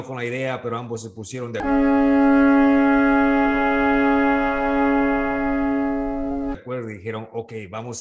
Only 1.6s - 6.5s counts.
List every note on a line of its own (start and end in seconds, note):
1.60 3.47 C#4
1.60 6.55 C#4
1.60 6.55 G#4
1.60 6.55 E5
3.50 6.55 C#3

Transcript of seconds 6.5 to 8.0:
acuerdo y dijeron, ok, vamos